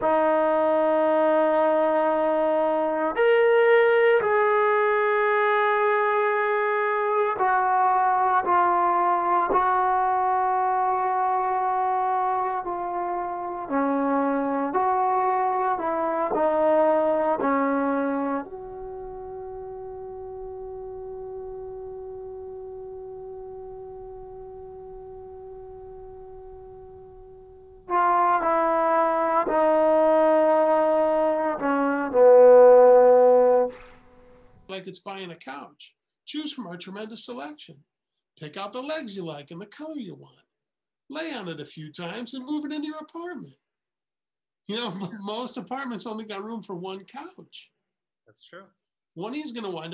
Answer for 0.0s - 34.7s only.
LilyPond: \new Staff \with { instrumentName = "trombone" } { \time 4/4 \tempo 4 = 57 dis'2. ais'4 | gis'2. fis'4 | f'4 fis'2. | f'4 cis'4 fis'4 e'8 dis'8~ |
dis'8 cis'4 fis'2~ fis'8~ | fis'1~ | fis'2~ fis'8 f'8 e'4 | dis'2 cis'8 b4. | }